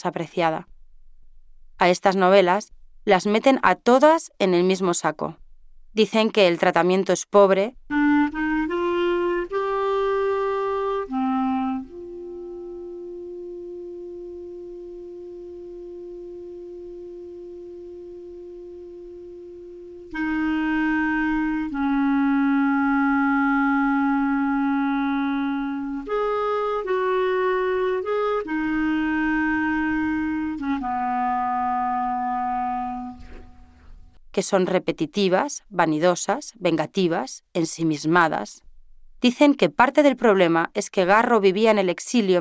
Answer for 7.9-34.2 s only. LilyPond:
\new Staff \with { instrumentName = "clarinet" } { \time 4/4 \tempo 4 = 76 d'8 dis'8 f'4 g'2 | c'4 f'2.~ | f'1~ | f'2.~ f'8 dis'8~ |
dis'4. cis'2~ cis'8~ | cis'2. gis'4 | fis'4. gis'8 dis'2~ | dis'8. cis'16 b2. | }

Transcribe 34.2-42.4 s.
que son repetitivas, vanidosas, vengativas, ensimismadas. Dicen que parte del problema es que Garro vivía en el exilio